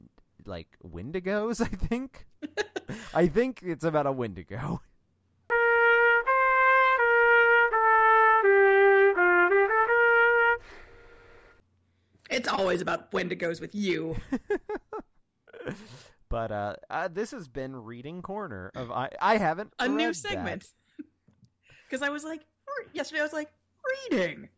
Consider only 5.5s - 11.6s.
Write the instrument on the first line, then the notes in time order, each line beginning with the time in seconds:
trumpet
5.50 A#4
6.26 C5
6.98 A#4
7.71 A4
8.43 G4
9.16 F4
9.50 G4
9.69 A4
9.87 A#4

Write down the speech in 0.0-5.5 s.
like wendigos i think i think it's about a wendigo